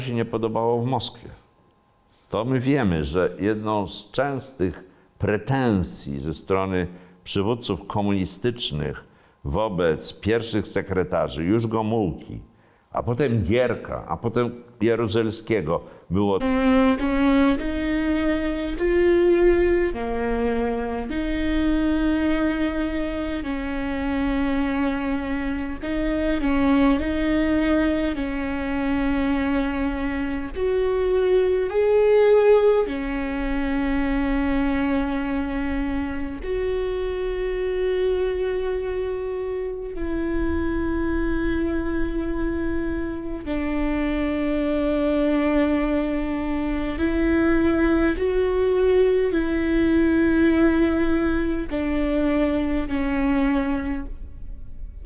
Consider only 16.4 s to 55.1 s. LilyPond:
\new Staff \with { instrumentName = "viola" } { \time 4/4 \tempo 4 = 51 c'8 cis'8 dis'4 f'4 ais4 | dis'2 cis'2 | dis'8 cis'8 dis'4 cis'2 | fis'4 gis'4 cis'2~ |
cis'4 fis'2. | e'2. d'4~ | d'2 e'4 fis'4 | e'2 d'4 cis'4 | }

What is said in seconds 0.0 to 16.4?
się nie podobało w Moskwie. To my wiemy, że jedną z częstych pretensji ze strony przywódców komunistycznych wobec pierwszych sekretarzy, już Gomułki, a potem Gierka, a potem Jaruzelskiego, było